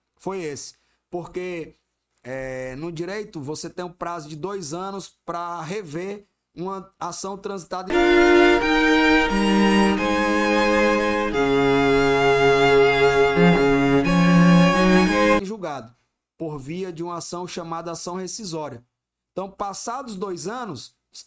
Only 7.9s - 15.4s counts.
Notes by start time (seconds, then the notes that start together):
7.90 D4 F4 A#4 F5
8.60 D#4 G5
9.29 G3 A#5
9.97 G#3 C5 G#5
11.31 C#3 C#4 G#4 F5
13.35 F3
13.58 C#3
14.04 F3 C#5 G#5
14.72 F#3 D#4
15.07 G#3 C5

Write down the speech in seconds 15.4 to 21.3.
em julgado, por via de uma ação chamada ação rescisória. Então, passados dois anos,